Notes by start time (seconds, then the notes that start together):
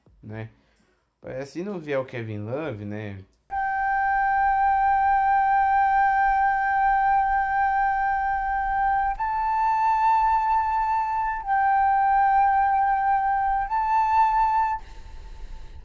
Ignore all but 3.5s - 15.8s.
3.50 G5
9.17 A5
11.42 G5
13.67 A5